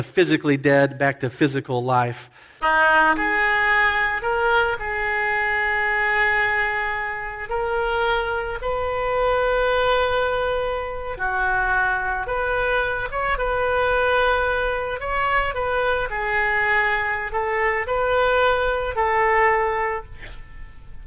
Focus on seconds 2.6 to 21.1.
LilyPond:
\new Staff \with { instrumentName = "oboe" } { \time 4/4 \tempo 4 = 110 dis'4 gis'2 ais'4 | gis'1~ | gis'4 ais'2 b'4~ | b'2.~ b'8. fis'16~ |
fis'4.~ fis'16 b'4. cis''8 b'16~ | b'2~ b'8. cis''4 b'16~ | b'8. gis'2~ gis'16 a'4 | b'2 a'2 | }